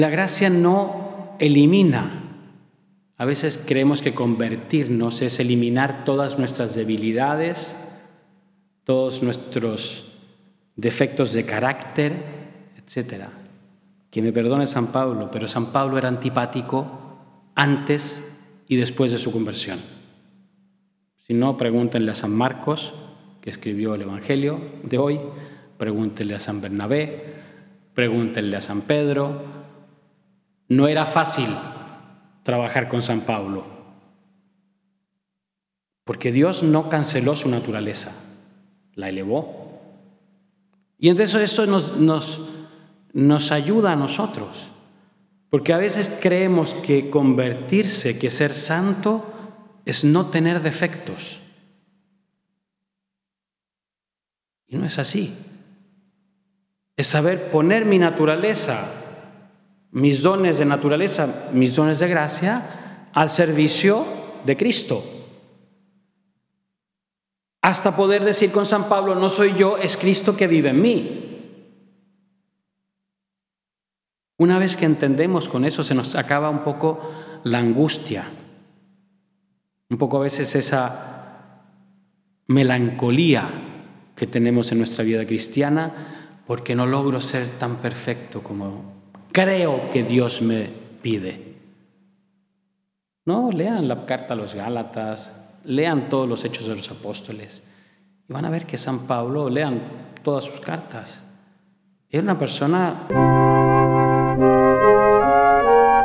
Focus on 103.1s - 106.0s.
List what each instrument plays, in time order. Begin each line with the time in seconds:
103.10 tuba C3, saxophone E4, flute G4 C5
104.35 tuba C4, saxophone G4, flute C5 D#5
104.80 tuba G#3, saxophone G#4
105.18 tuba C#4, flute C#5 F5
105.61 tuba A#3, saxophone A#4, flute G5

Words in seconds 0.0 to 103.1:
la gracia no elimina. A veces creemos que convertirnos es eliminar todas nuestras debilidades, todos nuestros defectos de carácter, etc. Que me perdone San Pablo, pero San Pablo era antipático antes y después de su conversión. Si no, pregúntenle a San Marcos, que escribió el Evangelio de hoy, pregúntenle a San Bernabé, pregúntenle a San Pedro. No era fácil trabajar con San Pablo, porque Dios no canceló su naturaleza, la elevó. Y entonces eso nos, nos ayuda a nosotros porque a veces creemos que convertirse, que ser santo, es no tener defectos. Y no es así. Es saber poner mi naturaleza, mis dones de naturaleza, mis dones de gracia, al servicio de Cristo. Hasta poder decir con San Pablo, no soy yo, es Cristo que vive en mí. Una vez que entendemos con eso, se nos acaba un poco la angustia, un poco a veces esa melancolía que tenemos en nuestra vida cristiana, porque no logro ser tan perfecto como creo que Dios me pide. No, lean la carta a los Gálatas, lean todos los hechos de los apóstoles y van a ver que San Pablo, lean todas sus cartas, era una persona